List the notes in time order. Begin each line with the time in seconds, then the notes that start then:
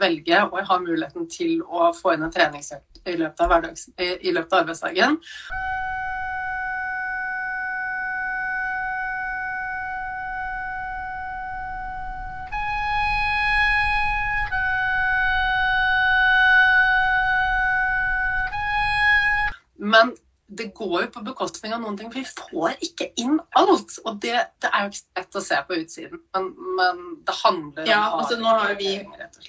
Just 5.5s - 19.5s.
5.50 F#5
12.51 G#5
14.50 F#5
18.51 G#5